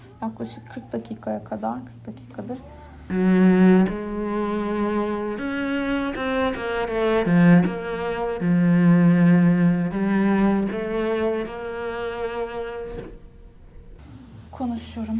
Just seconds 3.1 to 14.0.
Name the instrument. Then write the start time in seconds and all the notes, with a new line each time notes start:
cello
3.10 F#3
3.88 G#3
5.38 C#4
6.15 C4
6.55 A#3
6.88 A3
7.25 F3
7.65 A#3
8.40 F3
9.91 G3
10.71 A3
11.45 A#3